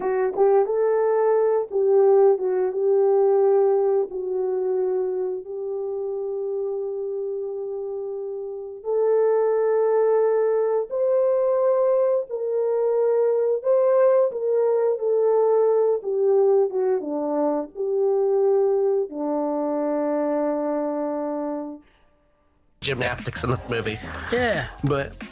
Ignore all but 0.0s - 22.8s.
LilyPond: \new Staff \with { instrumentName = "horn" } { \time 4/4 \tempo 4 = 88 fis'8 g'8 a'4. g'4 fis'8 | g'2 fis'2 | g'1~ | g'4 a'2. |
c''2 ais'2 | c''4 ais'4 a'4. g'8~ | g'8 fis'8 d'4 g'2 | d'1 | }